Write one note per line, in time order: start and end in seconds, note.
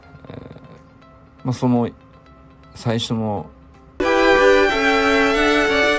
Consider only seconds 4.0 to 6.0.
4.00 4.36 E4
4.00 4.70 G4
4.00 4.66 B4
4.00 5.34 G5
4.38 4.71 D4
4.69 5.34 C#4
4.69 5.99 A4
4.69 5.68 E5
5.34 5.67 D4
5.34 5.99 F#5
5.68 5.84 C#4
5.68 5.99 D5
5.87 5.99 D4